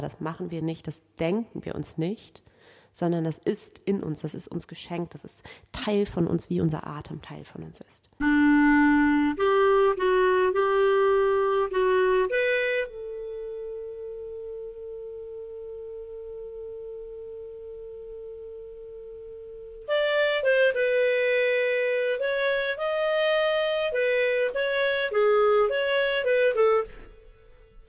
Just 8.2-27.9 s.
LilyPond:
\new Staff \with { instrumentName = "clarinet" } { \time 4/4 \tempo 4 = 103 d'2 g'4 fis'4 | g'2 fis'4 b'4 | a'1~ | a'1~ |
a'1 | d''4 c''8 b'2~ b'8 | cis''4 dis''2 b'4 | cis''4 gis'4 cis''4 b'8 a'8 | }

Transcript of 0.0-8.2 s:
Das machen wir nicht, das denken wir uns nicht, sondern das ist in uns, das ist uns geschenkt, das ist Teil von uns, wie unser Atem Teil von uns ist.